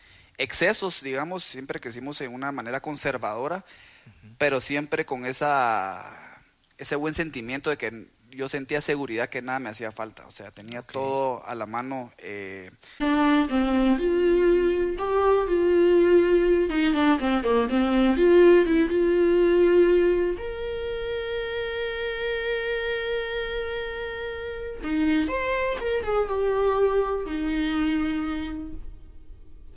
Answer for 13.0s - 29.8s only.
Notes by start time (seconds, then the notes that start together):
13.00 D4
13.49 C4
13.98 F4
14.98 G4
15.47 F4
16.69 D#4
16.94 D4
17.19 C4
17.43 A#3
17.69 C4
18.16 F4
18.66 E4
18.89 F4
20.38 A#4
24.83 D#4
25.28 C5
25.80 A#4
26.03 G#4
26.28 G4
27.26 D#4